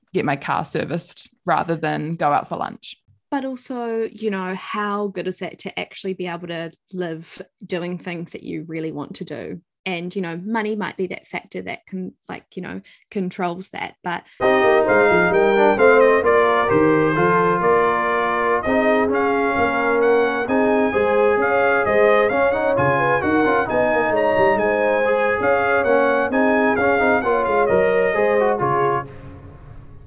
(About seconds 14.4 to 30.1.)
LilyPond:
<<
  \new Staff \with { instrumentName = "trumpet" } { \time 4/4 \tempo 4 = 131 dis''4 f''4 g''4 f''8 dis''8 | d''4 c''2 d''4~ | d''4~ d''16 dis''4 f''4.~ f''16~ | f''16 fis''4 gis''2 f''8.~ |
f''16 dis''4 f''8 fis''8 gis''4 fis''8.~ | fis''16 gis''4 ais''4 gis''4.~ gis''16 | f''4 fis''4 gis''4 f''4 | fis''8 f''8 dis''2 cis''4 | }
  \new Staff \with { instrumentName = "horn" } { \time 4/4 g'4 c''8 gis'8 ais'4 c''4 | ais'2 a'4 ais'4~ | ais'4~ ais'16 gis'2 ais'8.~ | ais'4~ ais'16 gis'4 c''4 cis''8.~ |
cis''16 c''4 cis''4. b'8 ais'8.~ | ais'16 dis''4 cis''4 c''4.~ c''16 | cis''2 gis'2 | cis''2 c''4 gis'4 | }
  \new Staff \with { instrumentName = "trombone" } { \time 4/4 dis'2~ dis'8 d'8 c'4 | f'4 g'4 f'2~ | f'4~ f'16 dis'4 cis'4.~ cis'16~ | cis'4~ cis'16 dis'4 gis'4.~ gis'16~ |
gis'4~ gis'16 cis'8 dis'8 f'4 fis'8 f'16~ | f'16 dis'2. gis'8.~ | gis'4 cis'4 dis'4 cis'8 dis'8 | f'4 ais'4 gis'8 fis'8 f'4 | }
  \new Staff \with { instrumentName = "tuba" } { \time 4/4 c'8 ais8 gis8 f8 g4 a4 | ais4 dis4 f4 ais4~ | ais4~ ais16 c'4 cis'4 ais8.~ | ais4~ ais16 c'4 gis4 cis'8.~ |
cis'16 gis4 cis'4 cis4 dis'8 cis'16~ | cis'16 b8 ais8 gis8 g8 gis4.~ gis16 | cis'4 ais4 c'4 cis'8 c'8 | ais8 gis8 fis4 gis4 cis4 | }
>>